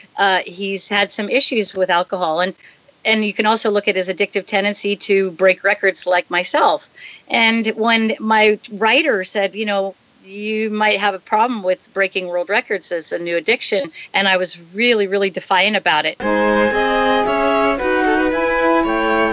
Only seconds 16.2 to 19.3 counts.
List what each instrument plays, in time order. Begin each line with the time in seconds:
16.20 cello G#3, saxophone D#4, violin C5, clarinet G#5
16.69 cello C4, saxophone G#4, violin D#5
17.24 cello C#4, violin C#5, clarinet E5
17.77 cello D#4, saxophone F#4, violin B4, clarinet F#5
18.05 violin A4
18.16 violin B4
18.29 saxophone E4, cello E4, clarinet G#5
18.83 cello A3, violin C#5, clarinet G5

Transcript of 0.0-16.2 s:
uh, he's had some issues with alcohol, and and you can also look at his addictive tendency to break records like myself. And when my writer said, you know, you might have a problem with breaking world records as a new addiction. And I was really, really defiant about it.